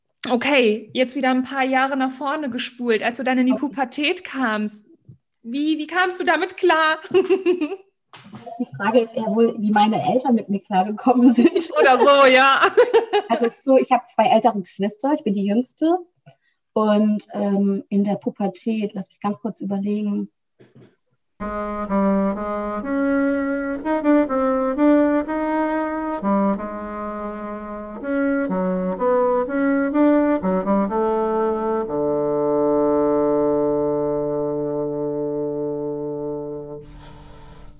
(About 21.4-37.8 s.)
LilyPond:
\new Staff \with { instrumentName = "bassoon" } { \time 4/4 \tempo 4 = 125 gis4 g4 gis4 cis'4~ | cis'4 dis'8 d'8 c'4 d'4 | dis'2 g8. gis4~ gis16~ | gis4.~ gis16 cis'4 fis4 b16~ |
b8. cis'4 d'4 fis8 g8 a16~ | a4.~ a16 d2~ d16~ | d1~ | d1 | }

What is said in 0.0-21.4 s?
Okay, jetzt wieder ein paar Jahre nach vorne gespult, als du dann in die Pubertät kamst. Wie, wie kamst du damit klar? Die Frage ist eher wohl, wie meine Eltern mit mir klargekommen sind. Oder so, ja. Also es ist so, ich habe zwei ältere Geschwister, ich bin die jüngste. Und ähm, in der Pubertät, lass mich ganz kurz überlegen,